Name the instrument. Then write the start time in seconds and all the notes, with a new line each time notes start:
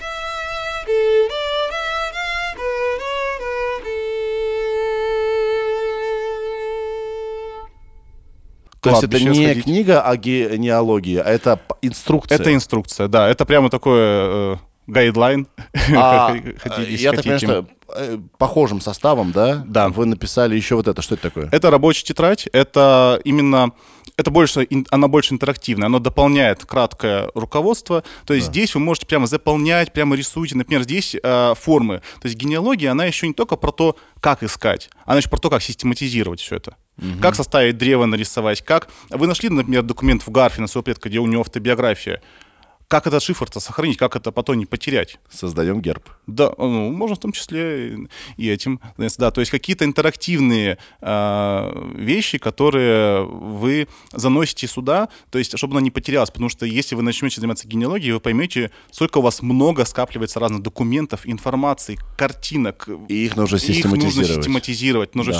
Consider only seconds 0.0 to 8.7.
violin
0.00 E5
0.86 A4
1.29 D5
1.70 E5
2.12 F5
2.57 B4
2.98 C#5
3.38 B4
3.84 A4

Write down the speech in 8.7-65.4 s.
То есть это не сходить. книга о генеалогии, а это инструкция. Это инструкция, да. Это прямо такое э, гайдлайн. А, Хотите, э, если я так понимаю, хотите. что э, похожим составом, да? Да. Вы написали еще вот это. Что это такое? Это рабочая тетрадь, это именно, это больше, она больше интерактивная, она дополняет краткое руководство, то есть здесь вы можете прямо заполнять, прямо рисуете, например, здесь э, формы, то есть генеалогия, она еще не только про то, как искать, она еще про то, как систематизировать все это. Как составить древо, нарисовать, как... Вы нашли, например, документ в Гарфе на своего предка, где у него автобиография. Как этот шифр-то сохранить, как это потом не потерять? Создаем герб. Да, ну, можно в том числе и этим. Да, то есть какие-то интерактивные э, вещи, которые вы заносите сюда, то есть чтобы она не потерялась, потому что если вы начнете заниматься генеалогией, вы поймете, сколько у вас много скапливается разных документов, информации, картинок. И их нужно Их нужно систематизировать. систематизировать, нужно Да.